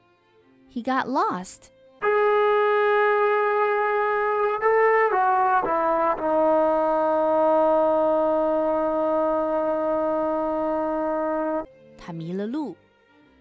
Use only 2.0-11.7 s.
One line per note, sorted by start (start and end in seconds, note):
2.02 4.61 G#4
4.61 5.11 A4
5.11 5.63 F#4
5.65 6.17 E4
6.17 11.65 D#4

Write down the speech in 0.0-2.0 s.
He got lost，